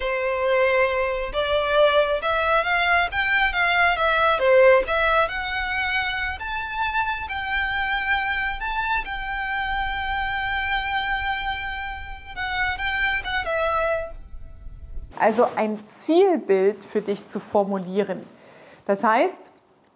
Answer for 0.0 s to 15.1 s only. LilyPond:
\new Staff \with { instrumentName = "violin" } { \time 4/4 \tempo 4 = 136 c''2. d''4~ | d''4 e''4 f''4 g''4 | f''4 e''4 c''4 e''4 | fis''2~ fis''8 a''4.~ |
a''8 g''2. a''8~ | a''8 g''2.~ g''8~ | g''1 | fis''4 g''4 fis''8 e''4. | }